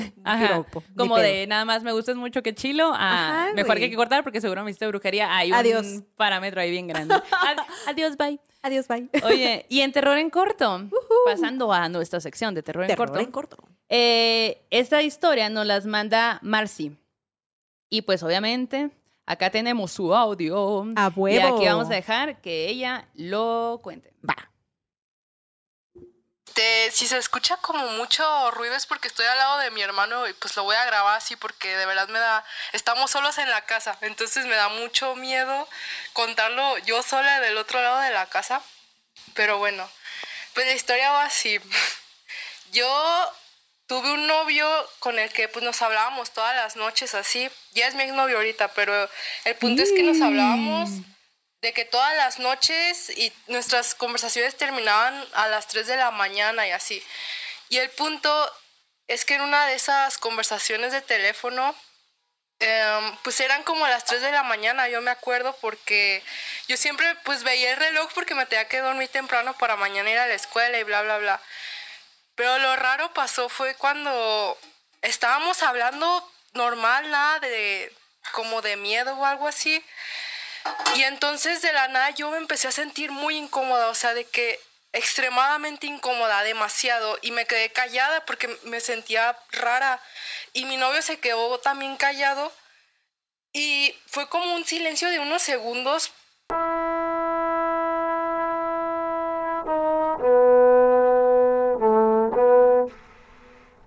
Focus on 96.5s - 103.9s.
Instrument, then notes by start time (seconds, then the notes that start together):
trombone
96.50 E4
99.65 D#4
100.19 B3
101.79 A3
102.34 B3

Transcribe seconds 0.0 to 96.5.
halago. Un piropo. Como pedo. de nada más me gustas mucho que chilo. a Ajá, mejor que hay que cortar porque seguro me hiciste brujería. Hay un Adiós. parámetro ahí bien grande. Ad- adiós, bye. Adiós, bye. Oye, y en Terror en Corto, pasando a nuestra sección de Terror en Terror Corto, en corto. eh, esta historia nos las manda Marcy. Y pues obviamente, acá tenemos su audio. A Y huevo. aquí vamos a dejar que ella lo cuente. Va. Te- si se escucha como mucho ruido es porque estoy al lado de mi hermano y pues lo voy a grabar así porque de verdad me da, estamos solos en la casa, entonces me da mucho miedo contarlo yo sola del otro lado de la casa, pero bueno, pues la historia va así. Yo tuve un novio con el que pues nos hablábamos todas las noches así, ya es mi exnovio ahorita, pero el punto es que nos hablábamos de que todas las noches y nuestras conversaciones terminaban a las 3 de la mañana y así. Y el punto es que en una de esas conversaciones de teléfono, em, pues eran como las 3 de la mañana, yo me acuerdo, porque yo siempre pues veía el reloj porque me tenía que dormir temprano para mañana ir a la escuela y bla, bla, bla. Pero lo raro pasó fue cuando estábamos hablando normal, nada de como de miedo o algo así. Y entonces de la nada yo me empecé a sentir muy incómoda, o sea, de que extremadamente incómoda, demasiado, y me quedé callada porque me sentía rara. Y mi novio se quedó también callado y fue como un silencio de unos segundos